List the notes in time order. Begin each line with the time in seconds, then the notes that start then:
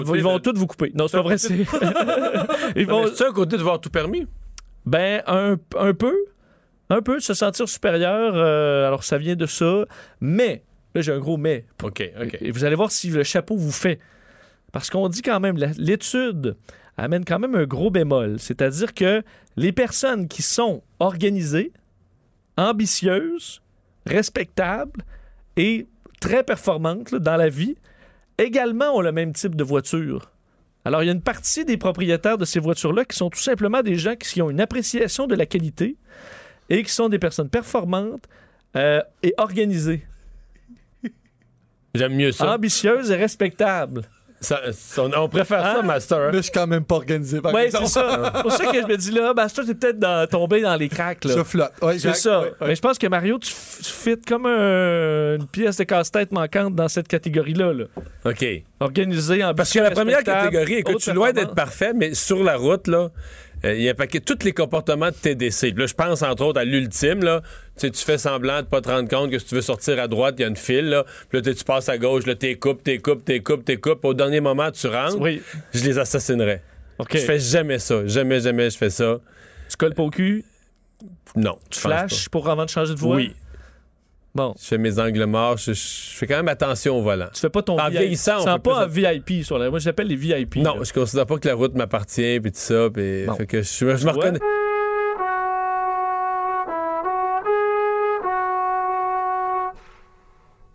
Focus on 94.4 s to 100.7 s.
94.40 G#4
95.18 F#4
96.67 E4
97.04 F#4
97.44 G#4
98.22 F#4